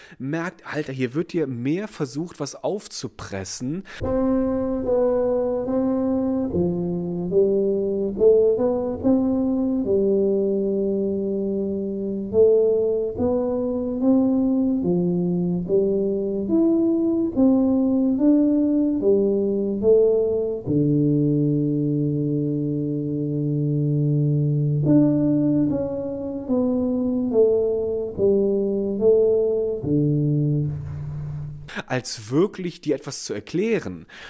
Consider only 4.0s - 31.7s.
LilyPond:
\new Staff \with { instrumentName = "tuba" } { \time 4/4 \tempo 4 = 72 c'4 b4 c'4 f4 | g4 a8 b8 c'4 g4~ | g2 a4 b4 | c'4 f4 g4 e'4 |
c'4 d'4 g4 a4 | d1~ | d4 d'4 cis'4 b4 | a4 g4 a4 d4 | }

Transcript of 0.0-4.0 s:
merkt, Alter, hier wird dir mehr versucht, was aufzupressen,